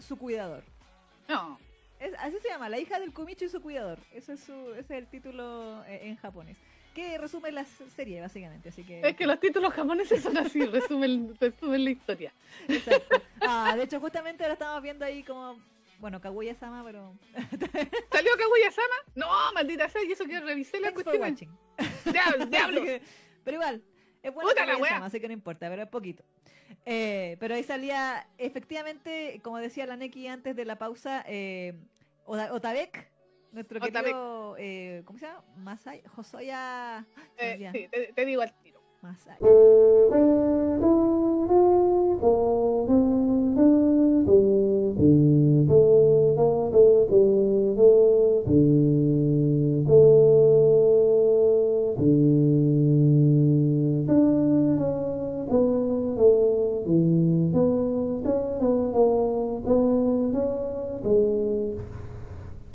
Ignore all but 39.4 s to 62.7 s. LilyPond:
\new Staff \with { instrumentName = "tuba" } { \time 4/4 \tempo 4 = 86 a4 d'4 e'4 f'4 | ais4 c'4 d'4 g4 | d4 a4 ais8 a8 g4 | a4 d2 a4~ |
a2 d2~ | d4 d'4 cis'4 b4 | a4 e4 b4 cis'8 b8 | ais4 b4 cis'4 gis4 | }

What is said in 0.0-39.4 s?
su cuidador. No. Es- así se llama, la hija del Kumicho y su cuidador. Eso es su, ese es el título eh, en japonés. Que resume la serie, básicamente. Así que. Es que los títulos japoneses son así, resumen, resumen la historia. Exacto. Ah, de hecho, justamente ahora estamos viendo ahí como. Bueno, Kaguya-sama, pero. ¿Salió Kaguya-sama? No, maldita sea, y eso que revisé la cuestión. Diablo, diablo. pero igual, es bueno Puta la Kaguya-sama, wea. así que no importa, pero es poquito. Eh, pero ahí salía, efectivamente, como decía la Neki antes de la pausa, eh, Otabek, nuestro Otabek. querido. Eh, ¿Cómo se llama? Se me Eh, sí, te, te digo al tiro. Masaya.